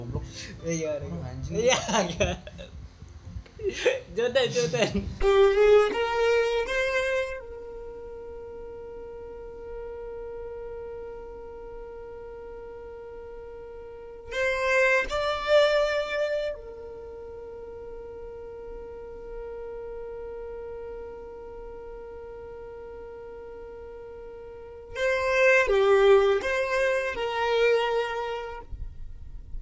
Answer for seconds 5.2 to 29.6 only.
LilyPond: \new Staff \with { instrumentName = "violin" } { \time 4/4 \tempo 4 = 82 g'8 gis'8 ais'4 c''4 ais'4~ | ais'1~ | ais'1~ | ais'8 c''4 d''2 ais'8~ |
ais'1~ | ais'1~ | ais'2. c''4 | g'4 c''4 ais'2 | }